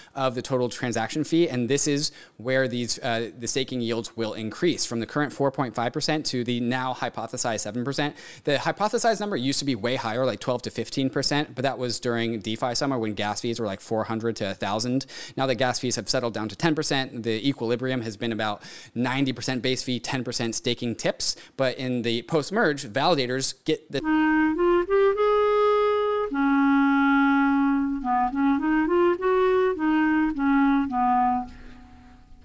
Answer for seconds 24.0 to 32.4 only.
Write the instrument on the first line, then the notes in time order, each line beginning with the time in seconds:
clarinet
24.00 D#4
24.55 F4
24.87 G4
25.14 G#4
26.30 C#4
28.01 B3
28.30 C#4
28.58 D#4
28.86 F4
29.18 F#4
29.75 D#4
30.34 C#4
30.88 B3